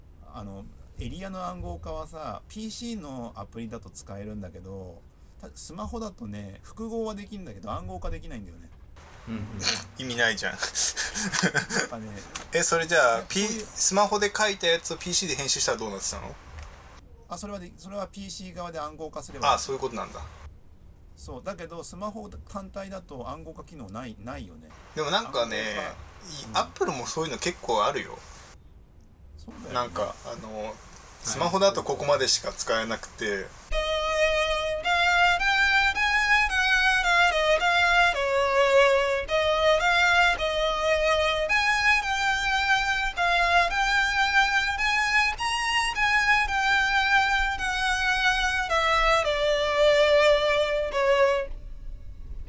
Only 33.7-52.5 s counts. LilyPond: \new Staff \with { instrumentName = "violin" } { \time 4/4 \tempo 4 = 108 dis''2 f''4 g''4 | gis''4 fis''4 f''8 dis''8 f''4 | cis''2 dis''4 f''4 | dis''2 gis''4 g''4~ |
g''4 f''4 g''2 | gis''4 ais''4 gis''4 g''4~ | g''4 fis''2 e''4 | d''2. cis''4 | }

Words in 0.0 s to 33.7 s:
あの エリアの暗号化はさ PC のアプリだと使えるんだけど たスマホだとね複合はできるんだけど暗号化できないんだよね。うん。うん意味ないじゃん。なんかね えそれじゃあえ P スマホで書いたやつを PC で編集したらどうなってたの？あそれはでそれは PC 側で暗号化すれば。ああそういうことなんだ。そうだけどスマホ単体だと暗号化機能ないないよね。でもなんかねうんアップルもそういうの結構あるよ。そうだよね。なんかあのスマホだとここまでしか使えなくて